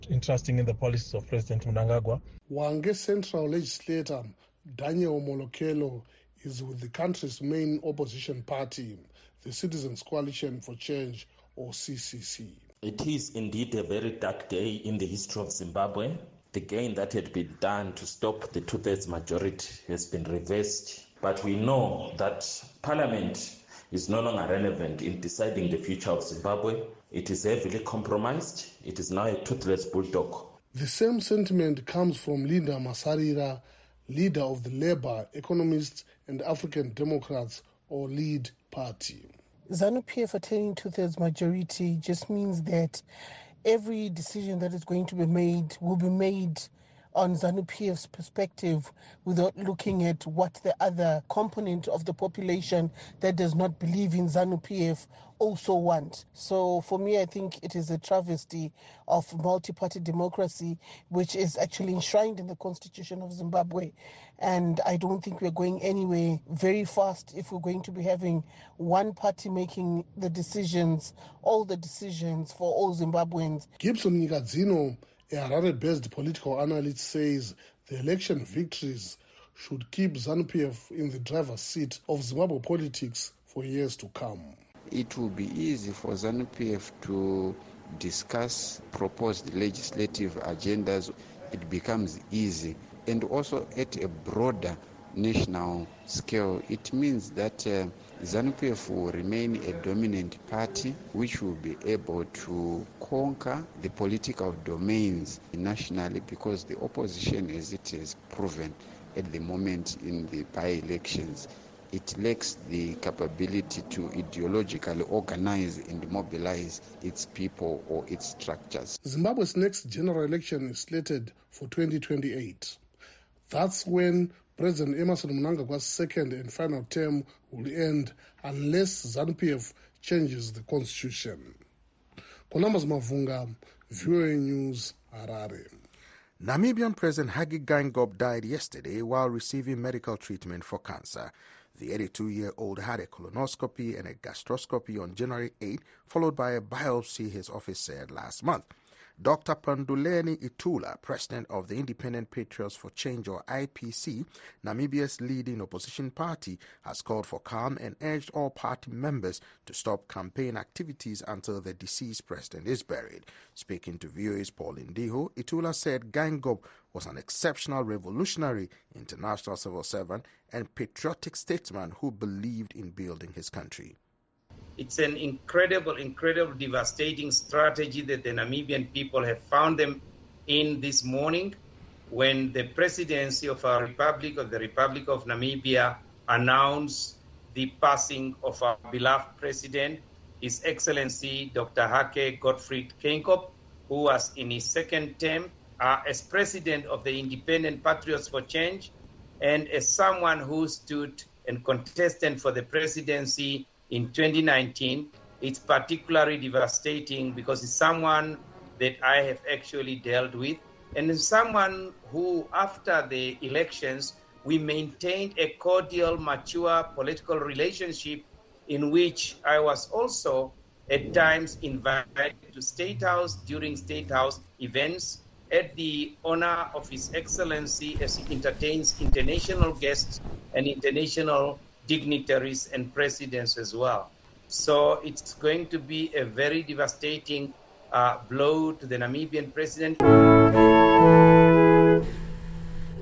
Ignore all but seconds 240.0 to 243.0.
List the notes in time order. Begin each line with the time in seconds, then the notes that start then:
240.00 A2 C#4 E4 A4
240.51 A3 E4 A4 C#5
240.98 E3 B4
241.52 G#4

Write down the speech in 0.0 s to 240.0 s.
entrusting in the policies of President Mnangagwa. Hwange Central Legislator Daniel Molokele is with the country's main opposition party, the Citizens Coalition for Change, or CCC. It is indeed a very dark day in the history of Zimbabwe. The gain that had been done to stop the two thirds majority has been reversed. But we know that Parliament is no longer relevant in deciding the future of Zimbabwe. It is heavily compromised. It is now a toothless bulldog. The same sentiment comes from Linda Masarira, leader of the Labour, Economists and African Democrats, or LEAD party. ZANU PF attaining two thirds majority just means that every decision that is going to be made will be made on ZANU PF's perspective without looking at what the other component of the population that does not believe in ZANU PF also want. So for me, I think it is a travesty of multi-party democracy, which is actually enshrined in the constitution of Zimbabwe. And I don't think we're going anywhere very fast if we're going to be having one party making the decisions, all the decisions for all Zimbabweans. Gibson Nyikadzino a Harare-based political analyst says the election victories should keep ZANU-PF in the driver's seat of Zimbabwe politics for years to come. It will be easy for ZANU-PF to discuss proposed legislative agendas. It becomes easy. And also at a broader national scale, it means that uh, ZANU-PF will remain a dominant party which will be able to conquer the political domains nationally because the opposition, as it is proven at the moment in the by-elections, it lacks the capability to ideologically organize and mobilize its people or its structures. Zimbabwe's next general election is slated for 2028. That's when President Emmerson Mnangagwa's second and final term will end unless ZANU-PF changes the constitution. Columbus Mavunga, News, Harare. Namibian President Hage Geingob died yesterday while receiving medical treatment for cancer. The 82 year old had a colonoscopy and a gastroscopy on January 8, followed by a biopsy, his office said last month. Dr. Panduleni Itula, president of the Independent Patriots for Change or IPC, Namibia's leading opposition party, has called for calm and urged all party members to stop campaign activities until the deceased president is buried. Speaking to VOA's Paul Ndiho, Itula said Geingob was an exceptional revolutionary, international civil servant, and patriotic statesman who believed in building his country. It's an incredible, incredible, devastating strategy that the Namibian people have found them in this morning when the presidency of our Republic, of the Republic of Namibia, announced the passing of our beloved president, His Excellency Dr. Hage Gottfried Geingob, who was in his second term uh, as president of the Independent Patriots for Change and as someone who stood and contested for the presidency in 2019. It's particularly devastating because it's someone that I have actually dealt with and someone who, after the elections, we maintained a cordial, mature political relationship in which I was also at times invited to State House during State House events at the honor of His Excellency as he entertains international guests and international dignitaries and presidents as well. So it's going to be a very devastating uh, blow to the Namibian president.